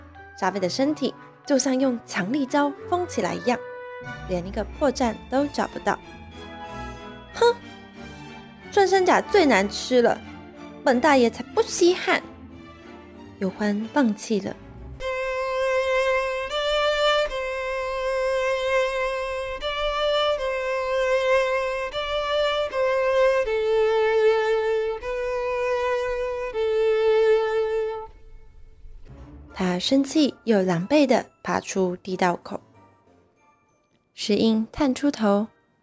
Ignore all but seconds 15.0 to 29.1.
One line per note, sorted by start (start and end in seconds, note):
15.00 16.49 C5
16.49 17.26 D5
17.29 19.60 C5
19.61 20.37 D5
20.37 21.91 C5
21.92 22.69 D5
22.71 23.44 C5
23.44 24.98 A4
25.01 26.52 B4
26.52 28.06 A4